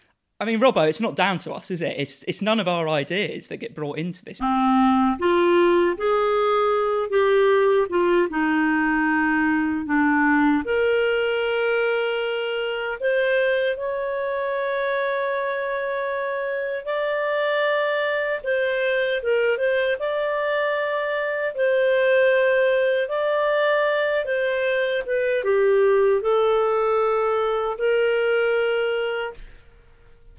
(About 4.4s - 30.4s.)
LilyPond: \new Staff \with { instrumentName = "clarinet" } { \time 4/4 \tempo 4 = 77 c'4 f'4 gis'4. g'8~ | g'8 f'8 dis'2 d'4 | ais'2. c''4 | cis''1 |
d''2 c''4 ais'8 c''8 | d''2 c''2 | d''4. c''4 b'8 g'4 | a'2 ais'2 | }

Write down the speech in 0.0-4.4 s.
I mean, Robbo, it's not down to us, is it? It's, it's none of our ideas that get brought into this.